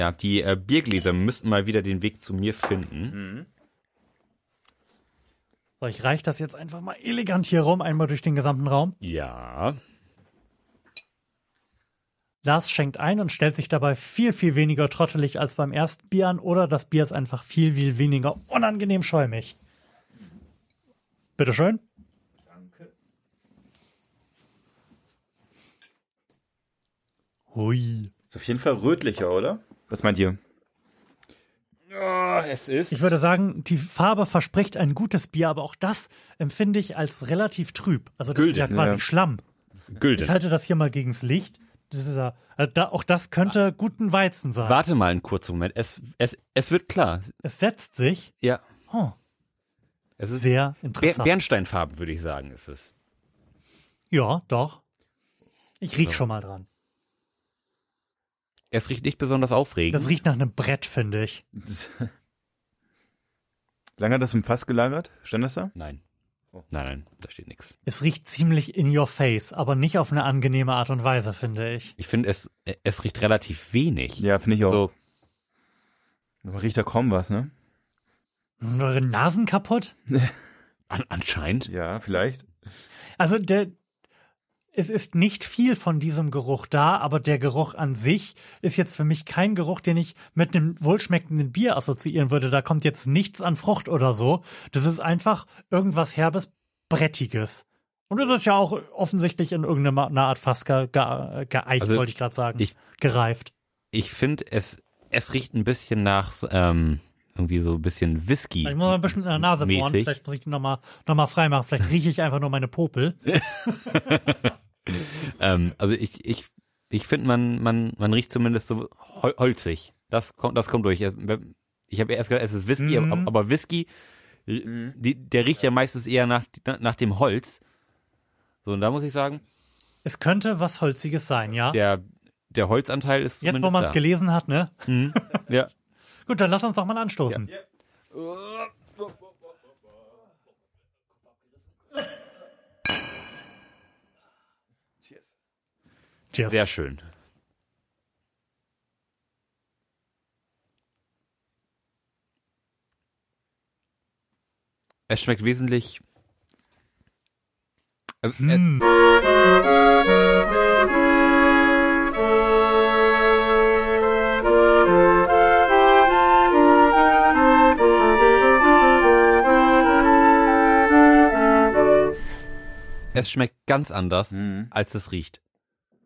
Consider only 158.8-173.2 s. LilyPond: <<
  \new Staff \with { instrumentName = "flute" } { \time 4/4 \tempo 4 = 144 cis''4 dis''4 f''4 dis''4~ | dis''4 cis''2. | e''1~ | e''4. d''4 c''4 f''8~ |
f''8 g''4 a''4 ais''4 g''8~ | g''8 a''4 ais''2 a''8~ | a''8 g''2~ g''8 a''4 | g''4 fis''4 e''4 d''4 | }
  \new Staff \with { instrumentName = "oboe" } { \time 4/4 ais'4 c''4 cis''2 | c''4 gis'2. | cis''1~ | cis''8 c''4 ais'4 a'4 c''8~ |
c''2~ c''8 ais'4.~ | ais'8 c''4 d''2~ d''8~ | d''4. c''4 ais'8 a'4~ | a'1 | }
  \new Staff \with { instrumentName = "clarinet" } { \time 4/4 f'4 fis'4 gis'4 ais'4 | gis'8. fis'16 e'2. | a'1~ | a'4. f'2 a'8~ |
a'8 g'4 f'2 dis'8~ | dis'4. f'4 g'4 f'8~ | f'4. e'2~ e'8~ | e'4 d'4 cis'4 fis'4 | }
  \new Staff \with { instrumentName = "bassoon" } { \time 4/4 ais4 gis8 fis8 cis'4 fis4 | gis4 cis'2. | a1~ | a4. ais4 f4 f'8~ |
f'8 e'4 f'4 d'4 dis'8~ | dis'8 c'4 ais8 a8 ais8 c'8 d'8 | c'8 ais4 c'4 cis'4.~ | cis'4 d'4 a4 d4 | }
>>